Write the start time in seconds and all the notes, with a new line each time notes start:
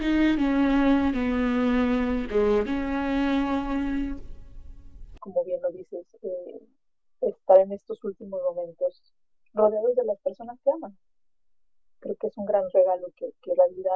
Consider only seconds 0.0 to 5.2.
0.00 D#4
0.37 C#4
1.13 B3
2.30 G#3
2.65 C#4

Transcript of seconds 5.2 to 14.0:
como bien lo dices, eh, estar en estos últimos momentos rodeados de las personas que aman. Creo que es un gran regalo que, que la vida